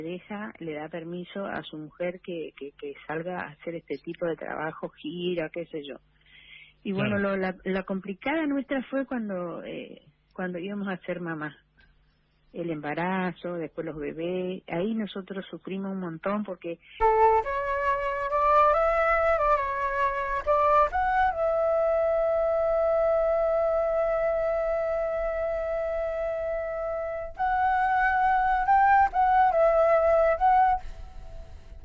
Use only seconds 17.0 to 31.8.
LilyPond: \new Staff \with { instrumentName = "flute" } { \time 4/4 \tempo 4 = 139 a'4 cis''2 d''4 | e''4. d''8 cis''2 | d''4 fis''4 e''2~ | e''1~ |
e''1~ | e''1 | fis''2. g''4 | fis''4 e''2 fis''4 | }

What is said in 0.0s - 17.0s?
deja, le da permiso a su mujer que, que, que salga a hacer este tipo de trabajo, gira, qué sé yo. Y bueno, lo, la, la, complicada nuestra fue cuando eh, cuando íbamos a ser mamá. El embarazo, después los bebés, ahí nosotros sufrimos un montón porque